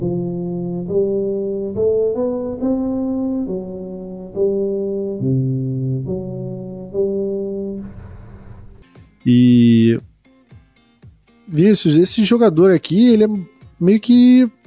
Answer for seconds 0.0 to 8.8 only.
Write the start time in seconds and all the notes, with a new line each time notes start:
0.00 F3
0.88 G3
1.75 A3
2.15 B3
2.60 C4
3.47 F#3
4.34 G3
5.20 C3
6.06 F#3
6.92 G3